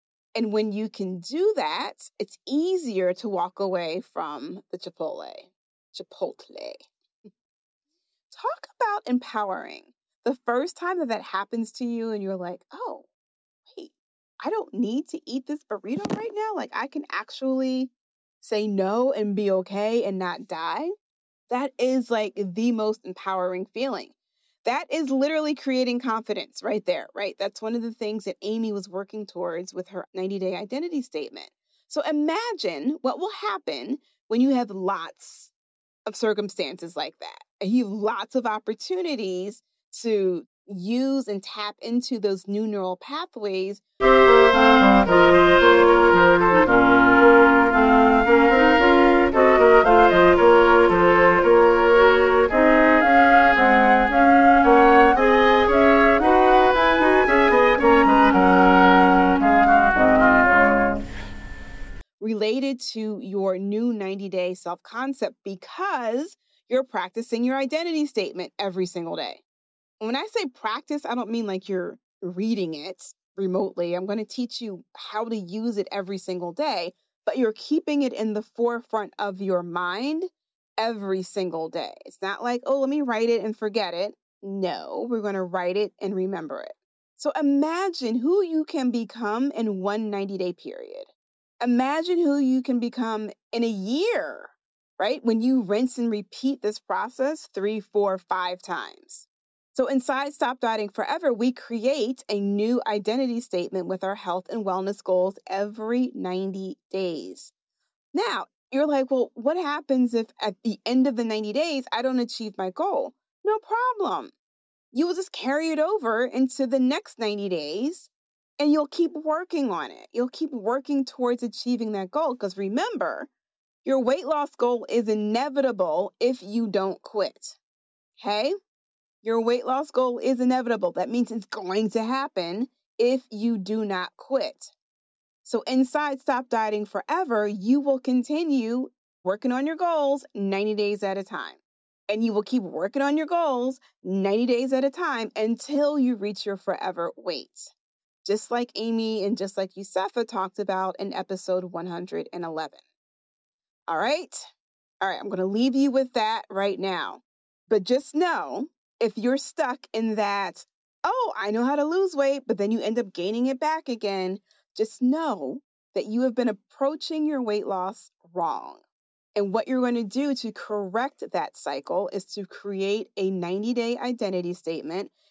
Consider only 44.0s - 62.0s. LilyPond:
<<
  \new Staff \with { instrumentName = "flute" } { \time 4/4 \tempo 4 = 113 e''4 f''4 dis''4 cis''4 | c''4 ais'2 f''4~ | f''2 dis''4 f''8 dis''8 | cis''4 c''4 cis''2 |
dis''4 f''4 fis''4 f''4 | fis''4 gis''4 e''4 fis''4 | gis''2 ais''4 fis''4~ | fis''4 f''4 dis''4 cis''4 | }
  \new Staff \with { instrumentName = "oboe" } { \time 4/4 c''2 ais'8 c''4 ais'8~ | ais'8 a'8 f'2. | ais'2 a'8 ais'8 c''4 | ais'4 a'4 ais'2 |
gis'1 | cis''4 dis''4 cis''4 b'4~ | b'4 e''8 dis''8 cis''8 b'8 ais'4~ | ais'4 gis'8 fis'4 f'4. | }
  \new Staff \with { instrumentName = "clarinet" } { \time 4/4 g'4 c'4 f'2~ | f'8. dis'16 cis'2 c'4 | cis'8 dis'8 f'4 fis'4 f'4~ | f'2. fis'4 |
dis'4 cis'4 gis4 cis'4~ | cis'4 gis'2 fis'4 | e'8 fis'8 gis'4 cis'2~ | cis'2 c'4 gis4 | }
  \new Staff \with { instrumentName = "bassoon" } { \time 4/4 c'8 ais8 a8 g8 f4 ais4 | f4 ais,4 ais4 a4 | ais8 c'8 cis'4 c'8 ais8 a8 f8 | ais4 f4 ais2 |
c'4 cis'4 c'4 cis'4 | ais4 c'4 cis'4 dis'4 | e'8 dis'8 cis'8 b8 ais8 gis8 fis4~ | fis4 gis4 gis,4 cis4 | }
>>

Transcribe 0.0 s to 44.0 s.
And when you can do that, it's easier to walk away from the Chipotle. Chipotle. Talk about empowering. The first time that that happens to you and you're like, oh, wait, I don't need to eat this burrito right now. Like I can actually say no and be okay and not die. That is like the most empowering feeling. That is literally creating confidence right there, right? That's one of the things that Amy was working towards with her 90 day identity statement. So imagine what will happen when you have lots of circumstances like that. You have lots of opportunities to use and tap into those new neural pathways